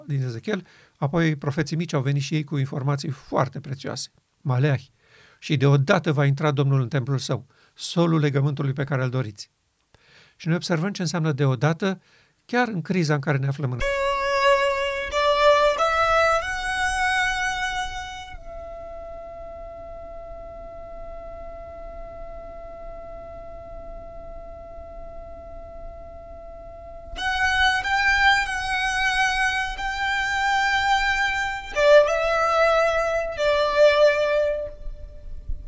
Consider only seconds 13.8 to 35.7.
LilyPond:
\new Staff \with { instrumentName = "violin" } { \time 4/4 \tempo 4 = 92 cis''2 d''4 e''4 | fis''2. e''4~ | e''1~ | e''1~ |
e''1~ | e''8 fis''4 g''4 fis''4.~ | fis''8 g''2. d''8 | e''2 d''2 | }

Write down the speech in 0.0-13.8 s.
din Ezechiel, apoi profeții mici au venit și ei cu informații foarte prețioase. Maleahi. Și deodată va intra Domnul în templul său, solul legământului pe care îl doriți. Și noi observăm ce înseamnă deodată, chiar în criza în care ne aflăm în